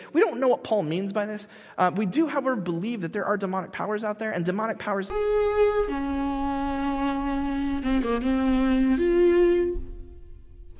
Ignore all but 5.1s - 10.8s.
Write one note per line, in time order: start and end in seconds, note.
5.10 5.88 G#4
5.88 7.82 C#4
7.82 8.02 C4
8.03 8.21 A#3
8.21 8.97 C4
8.97 9.75 F4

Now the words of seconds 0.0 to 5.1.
We don't know what Paul means by this. Uh, we do, however, believe that there are demonic powers out there, and demonic powers